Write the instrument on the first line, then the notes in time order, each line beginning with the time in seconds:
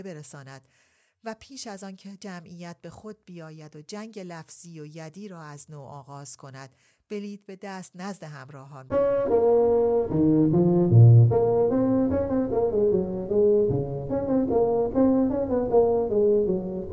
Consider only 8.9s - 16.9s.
tuba
8.91 C#4
9.29 A#3
10.10 D#3
10.52 F3
10.90 A#2
11.30 A#3
11.70 C4
12.10 C#4
12.29 C4
12.51 A#3
12.71 G#3
12.91 F#3
13.29 G#3
13.69 C#3
14.09 C#4
14.27 C4
14.50 A#3
14.94 C4
15.30 C#4
15.49 B3
15.71 A#3
16.09 G#3
16.46 F#3